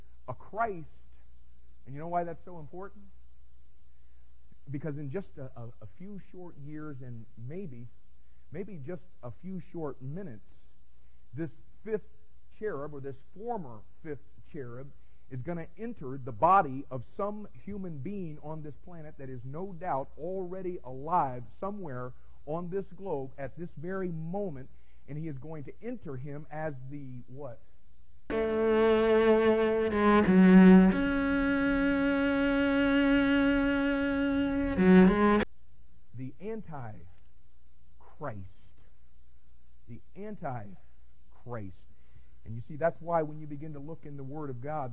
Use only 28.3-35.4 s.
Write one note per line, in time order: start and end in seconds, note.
28.30 29.91 A3
29.91 30.23 G#3
30.26 30.91 F#3
30.92 34.77 C#4
34.77 35.07 F#3
35.07 35.40 G#3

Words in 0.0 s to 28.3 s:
a Christ. And you know why that's so important? Because in just a, a, a few short years and maybe, maybe just a few short minutes, this fifth cherub, or this former fifth cherub, is going to enter the body of some human being on this planet that is no doubt already alive somewhere on this globe at this very moment, and he is going to enter him as the what?